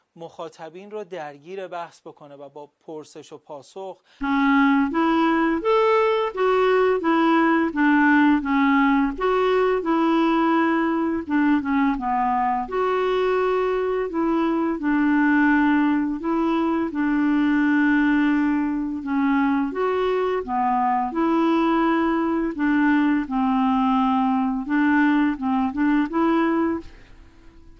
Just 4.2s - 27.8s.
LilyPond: \new Staff \with { instrumentName = "clarinet" } { \time 4/4 \tempo 4 = 85 cis'4 e'4 a'4 fis'4 | e'4 d'4 cis'4 fis'4 | e'2 d'8 cis'8 b4 | fis'2 e'4 d'4~ |
d'4 e'4 d'2~ | d'4 cis'4 fis'4 b4 | e'2 d'4 c'4~ | c'4 d'4 c'8 d'8 e'4 | }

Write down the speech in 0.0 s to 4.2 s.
مخاطبین رو درگیر بحث بکنه و با پرسش و پاسخ